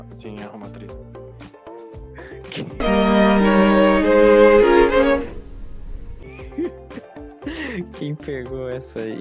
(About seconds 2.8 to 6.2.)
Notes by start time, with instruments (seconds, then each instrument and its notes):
2.80 cello G3, viola A#3, violin A#4 D#5
3.40 viola D#4, violin C#5
4.00 cello G#3, violin G#4 C5
4.60 cello C#4, viola F4, violin A#4
4.89 cello A#3, viola C#4, violin C5
5.03 violin C#5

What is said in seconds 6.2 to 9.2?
Quem pegou essa aí?